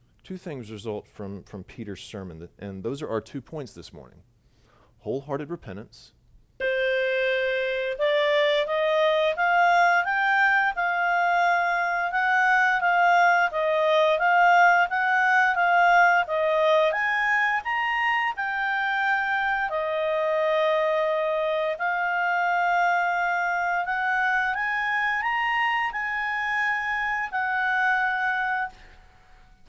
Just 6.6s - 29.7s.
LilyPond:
\new Staff \with { instrumentName = "clarinet" } { \time 4/4 \tempo 4 = 87 c''2 d''4 dis''4 | f''4 g''4 f''2 | fis''4 f''4 dis''4 f''4 | fis''4 f''4 dis''4 gis''4 |
ais''4 g''2 dis''4~ | dis''2 f''2~ | f''4 fis''4 gis''4 ais''4 | gis''2 fis''2 | }